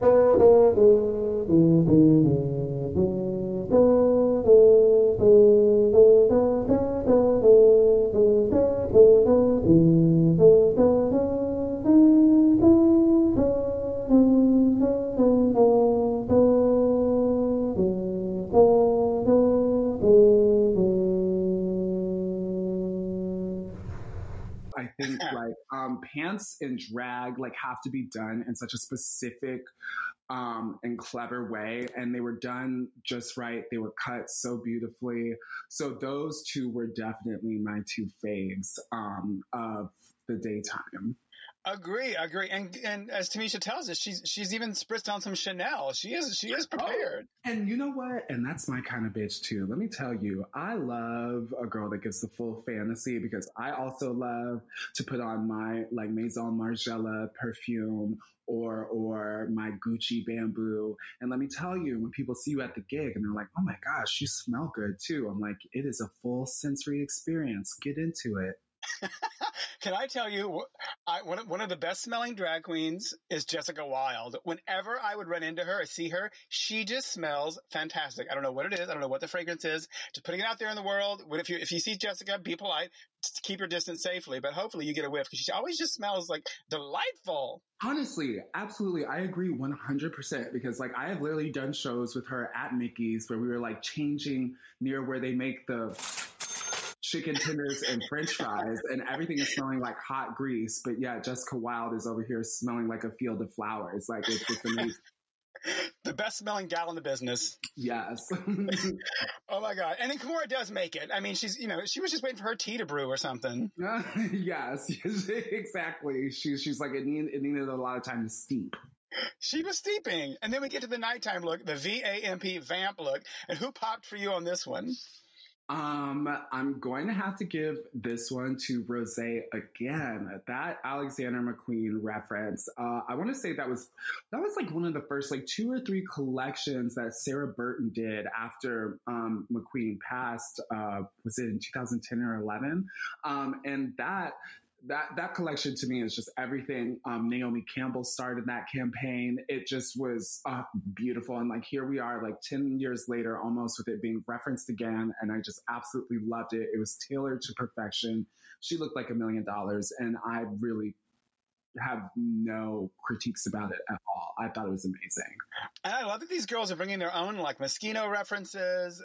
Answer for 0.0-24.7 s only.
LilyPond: \new Staff \with { instrumentName = "tuba" } { \time 4/4 \tempo 4 = 81 b8 ais8 gis4 e8 dis8 cis4 | fis4 b4 a4 gis4 | a8 b8 cis'8 b8 a4 gis8 cis'8 | a8 b8 e4 a8 b8 cis'4 |
dis'4 e'4 cis'4 c'4 | cis'8 b8 ais4 b2 | fis4 ais4 b4 gis4 | fis1 | }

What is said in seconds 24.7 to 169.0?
I think like um, pants in drag like have to be done in such a specific um, and clever way, and they were done just right. They were cut so beautifully. So those two were definitely my two faves um, of the daytime. Agree, agree. And and as Tamisha tells us, she's she's even spritzed on some Chanel. She is she is oh. prepared. And you know what? And that's my kind of bitch too. Let me tell you, I love a girl that gives the full fantasy because I also love to put on my like Maison Margiela perfume or or my Gucci bamboo. And let me tell you, when people see you at the gig and they're like, "Oh my gosh, you smell good too," I'm like, "It is a full sensory experience. Get into it." Can I tell you, I, one, of, one of the best smelling drag queens is Jessica Wilde. Whenever I would run into her or see her, she just smells fantastic. I don't know what it is. I don't know what the fragrance is. Just putting it out there in the world. If you if you see Jessica, be polite, just keep your distance safely. But hopefully you get a whiff because she always just smells like delightful. Honestly, absolutely. I agree 100% because like I have literally done shows with her at Mickey's where we were like changing near where they make the chicken tenders and french fries and everything is smelling like hot grease. But yeah, Jessica Wilde is over here smelling like a field of flowers. Like it's just amazing. The best smelling gal in the business. Yes. Oh my god! And then Kahmora does make it. I mean, she's you know she was just waiting for her tea to brew or something. yes, exactly. She's she's like it needed, it needed a lot of time to steep. She was steeping, and then we get to the nighttime look, the V A M P vamp look. And who popped for you on this one? Um, I'm going to have to give this one to Rosé again. That Alexander McQueen reference. Uh, I want to say that was that was like one of the first like two or three collections that Sarah Burton did after um, McQueen passed. Uh, was it in 2010 or 11? Um, and that that that collection to me is just everything. Um, Naomi Campbell started that campaign. It just was uh, beautiful, and like here we are, like ten years later, almost with it being referenced again, and I just absolutely loved it. It was tailored to perfection. She looked like a million dollars, and I really have no critiques about it at all. I thought it was amazing. And I love that these girls are bringing their own like Moschino references.